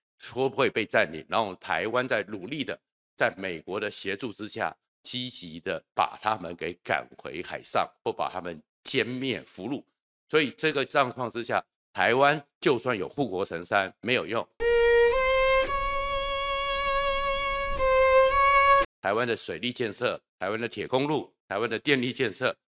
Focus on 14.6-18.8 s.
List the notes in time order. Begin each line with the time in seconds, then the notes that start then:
14.60 A#4
15.12 C5
15.67 C#5
17.78 C5
18.30 C#5